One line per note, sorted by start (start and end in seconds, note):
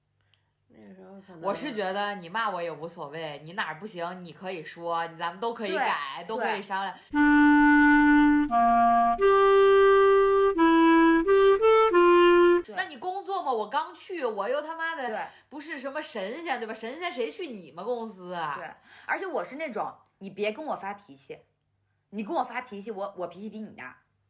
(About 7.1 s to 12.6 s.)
7.13 8.49 D4
8.49 9.18 A#3
9.18 10.55 G4
10.55 11.24 E4
11.24 11.59 G4
11.59 11.91 A4
11.91 12.60 F4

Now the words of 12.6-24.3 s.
那你工作嘛，我刚去，我又他妈的不是什么神仙对吧？神仙谁去你们公司啊？对，而且我是那种，你别跟我发脾气，你跟我发脾气，我我脾气比你大，